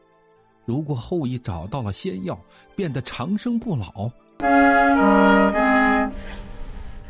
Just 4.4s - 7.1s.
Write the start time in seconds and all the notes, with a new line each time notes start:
4.40 C#4 G#4 F5
4.95 G3 A#4 D#5
5.52 G#3 C4 G#4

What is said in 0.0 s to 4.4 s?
如果后羿找到了仙药，变得长生不老，